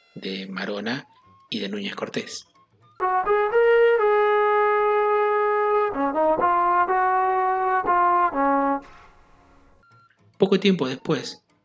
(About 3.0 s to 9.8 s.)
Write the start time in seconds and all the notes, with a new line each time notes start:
3.00 F#4
3.26 G#4
3.51 A#4
3.98 G#4
5.93 C#4
6.13 D#4
6.40 F4
6.87 F#4
7.86 F4
8.32 C#4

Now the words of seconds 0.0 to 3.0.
de Marona y de Núñez Cortés.